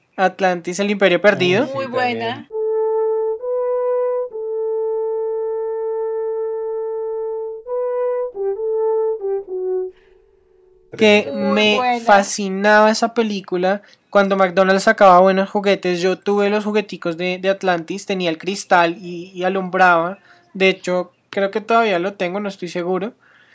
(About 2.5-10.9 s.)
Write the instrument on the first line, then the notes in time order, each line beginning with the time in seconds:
horn
2.50 A4
3.39 B4
4.31 A4
7.65 B4
8.34 G4
8.55 A4
9.20 G4
9.47 F#4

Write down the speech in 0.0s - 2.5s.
Atlantis, el Imperio Perdido, Muy buena.